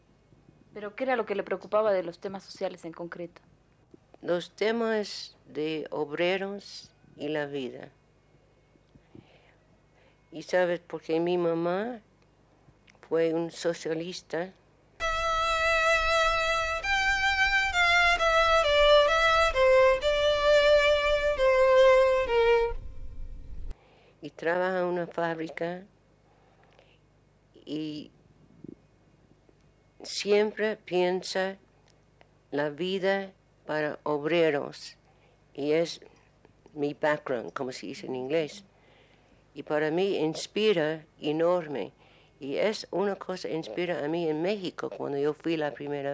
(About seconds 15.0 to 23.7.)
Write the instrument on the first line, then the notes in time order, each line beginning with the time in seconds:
violin
15.00 E5
16.83 G5
17.72 F5
18.19 E5
18.63 D5
19.07 E5
19.53 C5
20.01 D5
21.36 C5
22.26 A#4